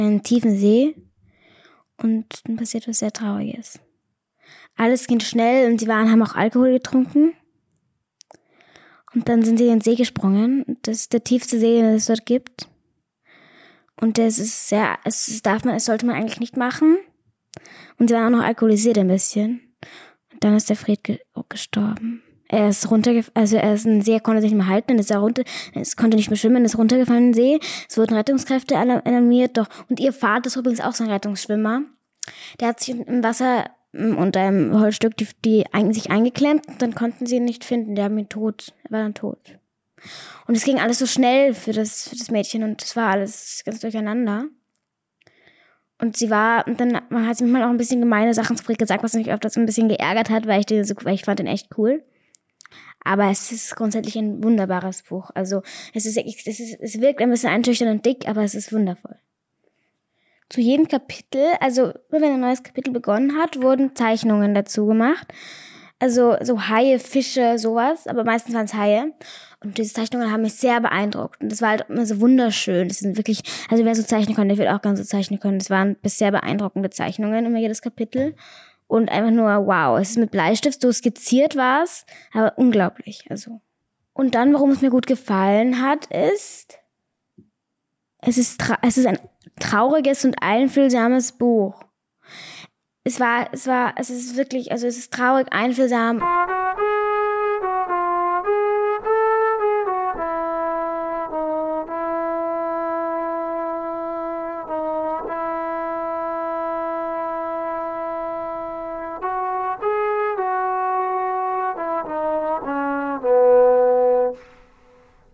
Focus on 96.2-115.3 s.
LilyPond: \new Staff \with { instrumentName = "trombone" } { \time 4/4 \tempo 4 = 106 f'8 fis'8 gis'4. fis'8 f'4 | gis'4 a'4 gis'8 fis'8 e'4~ | e'4 dis'4 e'2~ | e'2. dis'4 |
e'1~ | e'2. fis'4 | gis'4 fis'2~ fis'8 e'8 | dis'4 cis'4 b2 | }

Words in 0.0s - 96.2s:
einem tiefen See und dann passiert was sehr Trauriges. Alles ging schnell und sie waren haben auch Alkohol getrunken und dann sind sie in den See gesprungen. Das ist der tiefste See, den es dort gibt. Und das ist sehr, es darf man, es sollte man eigentlich nicht machen. Und sie waren auch noch alkoholisiert ein bisschen. Und dann ist der Fred ge oh, gestorben. Er ist runtergefallen, also er ist ein See, er konnte sich nicht mehr halten, ist er runter, es konnte nicht mehr schwimmen, ist runtergefallen in den See. Es wurden Rettungskräfte alarmiert, doch, und ihr Vater ist übrigens auch so ein Rettungsschwimmer. Der hat sich im Wasser und einem Holzstück die, die sich eingeklemmt und dann konnten sie ihn nicht finden. Der haben ihn tot. Er war dann tot. Und es ging alles so schnell für das, für das Mädchen und es war alles ganz durcheinander. Und sie war, und dann hat sie manchmal auch ein bisschen gemeine Sachen zu Frick gesagt, was mich öfters ein bisschen geärgert hat, weil ich den so, weil ich fand den echt cool. Aber es ist grundsätzlich ein wunderbares Buch. Also, es ist, es ist, es wirkt ein bisschen einschüchternd und dick, aber es ist wundervoll. Zu jedem Kapitel, also wenn ein neues Kapitel begonnen hat, wurden Zeichnungen dazu gemacht. Also so Haie, Fische, sowas, aber meistens waren es Haie. Und diese Zeichnungen haben mich sehr beeindruckt. Und das war halt immer so wunderschön. Das sind wirklich, also wer so zeichnen konnte, der wird auch ganz so zeichnen können. Das waren bisher beeindruckende Zeichnungen, immer jedes Kapitel. Und einfach nur, wow, es ist mit Bleistift so skizziert war es, aber unglaublich, also. Und dann, warum es mir gut gefallen hat, ist, es ist, es ist ein trauriges und einfühlsames Buch. Es war, es war, es ist wirklich, also es ist traurig, einfühlsam